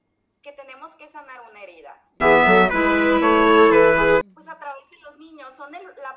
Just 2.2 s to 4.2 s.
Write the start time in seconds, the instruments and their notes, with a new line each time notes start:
2.20 bassoon E3, clarinet B3, viola G#4, trumpet E5
2.45 bassoon F#3, viola A4
2.69 bassoon G#3, clarinet E4, trumpet B4, viola B4
3.20 bassoon A3, trumpet C#5
3.45 viola A4
3.70 bassoon E3, trumpet B4
3.96 viola G#4